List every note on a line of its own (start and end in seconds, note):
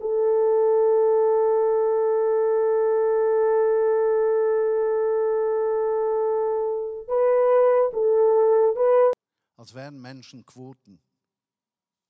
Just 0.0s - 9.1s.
0.00 7.08 A4
7.08 7.91 B4
7.93 8.75 A4
8.75 9.13 B4